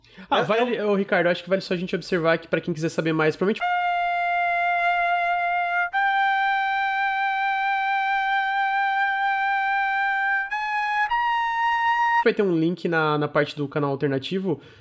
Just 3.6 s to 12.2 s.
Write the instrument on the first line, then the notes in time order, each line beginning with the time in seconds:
trumpet
3.60 F5
5.92 G5
10.50 G#5
11.09 A#5